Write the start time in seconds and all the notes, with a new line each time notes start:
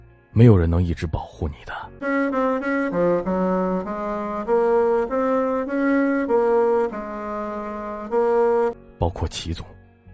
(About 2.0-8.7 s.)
2.01 C#4
2.31 C4
2.60 C#4
2.91 F3
3.24 F#3
3.84 G#3
4.45 A#3
5.09 C4
5.66 C#4
6.27 A#3
6.91 G#3
8.09 A#3